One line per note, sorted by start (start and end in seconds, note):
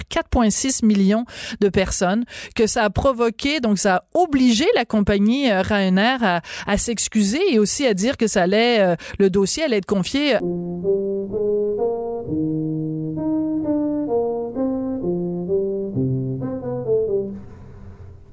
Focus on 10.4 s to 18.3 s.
10.40 10.82 F3
10.82 11.28 G3
11.31 11.77 G#3
11.78 12.24 A#3
12.27 13.16 D#3
13.16 13.62 D#4
13.63 14.07 D4
14.07 14.53 A#3
14.55 15.01 C4
15.02 15.47 F3
15.47 15.93 G3
15.94 16.40 C3
16.41 16.61 C4
16.61 16.84 B3
16.85 17.07 A3
17.07 17.30 G3